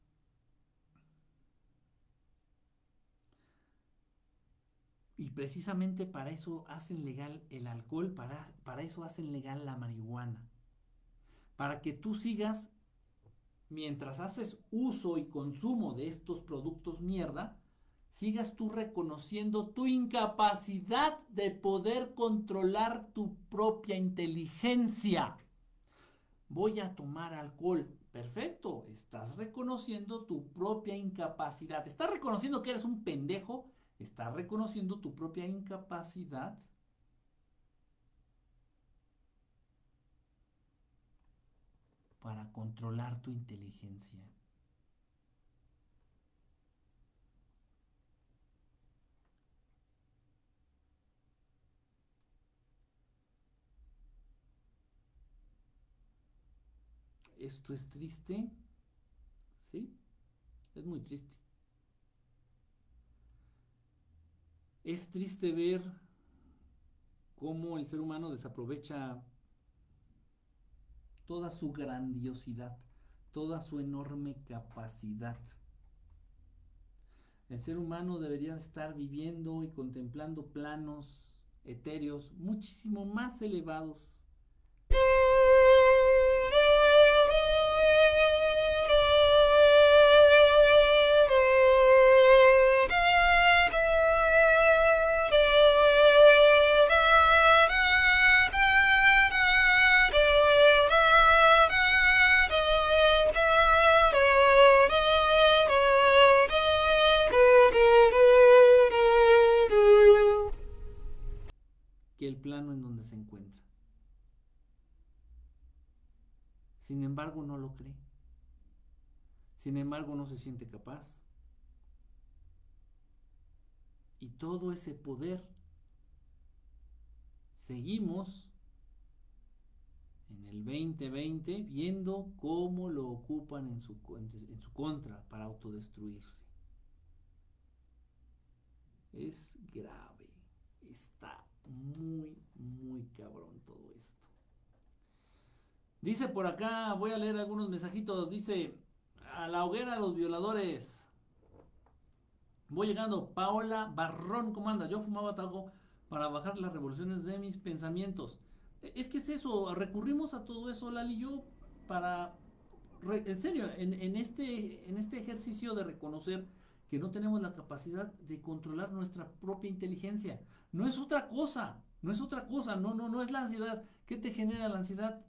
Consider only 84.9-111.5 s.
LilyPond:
\new Staff \with { instrumentName = "violin" } { \time 4/4 \tempo 4 = 75 c''2 d''4 dis''4~ | dis''4 d''2. | c''2 f''4 e''4~ | e''4 d''2 e''4 |
fis''4 g''4 fis''4 d''4 | e''4 fis''4 dis''4 e''4 | cis''4 dis''4 cis''4 dis''4 | b'8 ais'8 b'4 ais'4 gis'4 | }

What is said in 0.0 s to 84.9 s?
Y precisamente para eso hacen legal el alcohol, para, para eso hacen legal la marihuana. Para que tú sigas, mientras haces uso y consumo de estos productos mierda, sigas tú reconociendo tu incapacidad de poder controlar tu propia inteligencia. Voy a tomar alcohol. Perfecto, estás reconociendo tu propia incapacidad. Estás reconociendo que eres un pendejo Estás reconociendo tu propia incapacidad para controlar tu inteligencia. Esto es triste, ¿sí? Es muy triste. Es triste ver cómo el ser humano desaprovecha toda su grandiosidad, toda su enorme capacidad. El ser humano debería estar viviendo y contemplando planos etéreos muchísimo más elevados